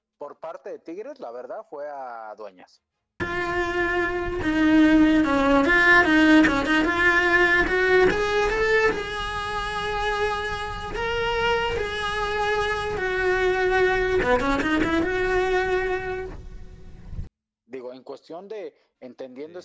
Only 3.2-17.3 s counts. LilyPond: \new Staff \with { instrumentName = "cello" } { \time 4/4 \tempo 4 = 147 f'2. dis'4~ | dis'4 cis'4 f'4 dis'4 | cis'8 dis'8 f'2 fis'4 | gis'4 a'4 gis'2~ |
gis'2. ais'4~ | ais'4 gis'2. | fis'2. b8 cis'8 | dis'8 e'8 fis'2. | }